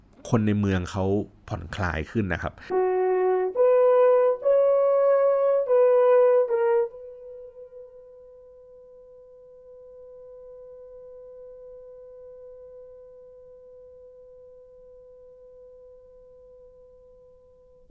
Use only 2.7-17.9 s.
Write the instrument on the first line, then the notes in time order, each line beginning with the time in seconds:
horn
2.70 F#4
3.55 B4
4.41 C#5
5.66 B4
6.48 A#4
6.90 B4